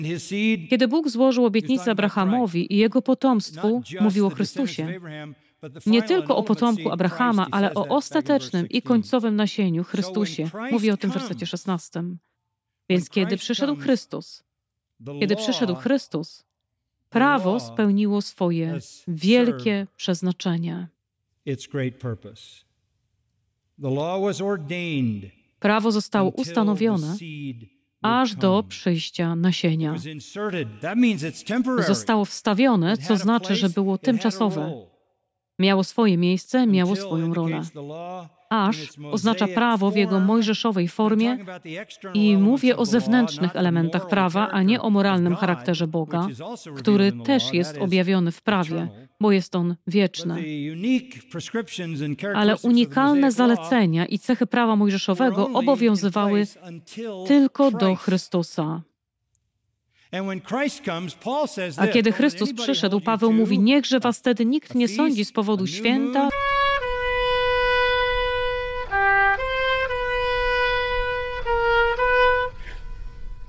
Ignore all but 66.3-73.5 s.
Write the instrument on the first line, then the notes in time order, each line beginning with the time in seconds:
oboe
66.30 C#5
66.81 B4
68.90 G4
69.37 C5
69.88 B4
71.45 A#4
71.97 B4